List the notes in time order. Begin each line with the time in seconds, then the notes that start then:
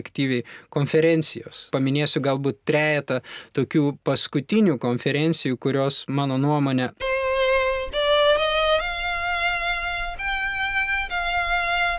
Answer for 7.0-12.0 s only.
7.00 C5
7.92 D5
8.37 D#5
8.80 F5
10.18 G5
11.09 F5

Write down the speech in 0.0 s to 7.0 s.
aktyviai konferencijos. Paminėsiu galbūt trejetą tokių paskutinių konferencijų, kurios mano nuomonė